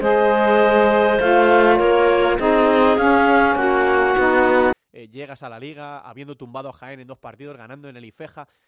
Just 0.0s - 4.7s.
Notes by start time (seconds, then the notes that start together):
0.00 G#3 G#4 C5 D#5
1.19 A3 F4 F5
1.76 A#3 A#4 C#5
2.38 C4 D#4 G#4 D#5
2.97 C#4 F5
3.55 A#3 F#4 F#5
4.16 B3 D#4